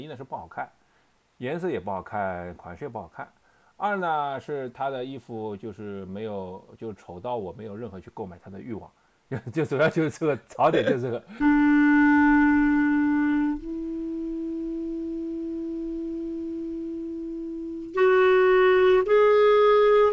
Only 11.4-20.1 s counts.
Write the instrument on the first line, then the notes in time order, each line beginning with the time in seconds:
clarinet
11.40 D4
13.58 E4
17.94 F#4
19.06 G#4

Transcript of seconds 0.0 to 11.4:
一呢是不好看，颜色也不好看，款式也不好看。二呢是他的衣服就是没有，就丑到我没有任何去购买他的欲望，就主要就是这个槽点，就是这个，